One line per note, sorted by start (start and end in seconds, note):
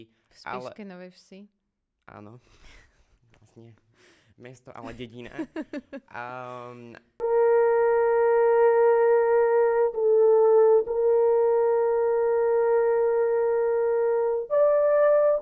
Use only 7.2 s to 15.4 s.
7.20 9.93 A#4
9.94 10.84 A4
10.86 14.50 A#4
14.50 15.41 D5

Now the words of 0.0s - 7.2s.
V Spišskej ale... Novej Vsi. Áno, vlastne mesto, ale dedina. um,